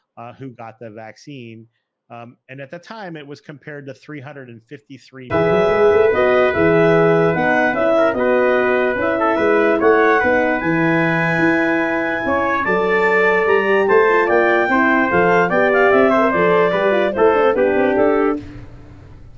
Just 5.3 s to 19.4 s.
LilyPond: <<
  \new Staff \with { instrumentName = "clarinet" } { \time 4/4 \tempo 4 = 147 e''2 dis''4 e''4~ | e''4 fis''4 e''4 dis''4~ | dis''4 e''2 fis''4~ | fis''4 gis''2.~ |
gis''2 a''2 | ais''4 a''4 g''2 | f''4 g''8 f''8 e''4 d''4~ | d''4 c''4 b'4 a'4 | }
  \new Staff \with { instrumentName = "trumpet" } { \time 4/4 b'1~ | b'2~ b'8 ais'8 b'4~ | b'4. a'8 b'4 cis''4 | b'1~ |
b'4 cis''4 d''2~ | d''4 c''4 d''4 c''4~ | c''4 d''4. c''4. | b'4 a'4 g'2 | }
  \new Staff \with { instrumentName = "horn" } { \time 4/4 gis'2 fis'4 gis'4~ | gis'4 dis'4 e'4 fis'4~ | fis'4 e'2. | dis'4 e'2.~ |
e'2 a'2~ | a'8 g'4 f'4. e'4 | a'4 g'4. a'16 ais'16 a'4 | g'8 f'8 e'8 d'16 c'16 d'2 | }
  \new Staff \with { instrumentName = "tuba" } { \time 4/4 e8 fis8 gis8 a8 b4 e4~ | e4 b4 cis'4 b4~ | b4 cis'4 gis4 a4 | b4 e2 e'4~ |
e'4 cis'4 fis2 | g4 a4 ais4 c'4 | f4 b4 c'4 f4 | g4 a4 b8 c'8 d'4 | }
>>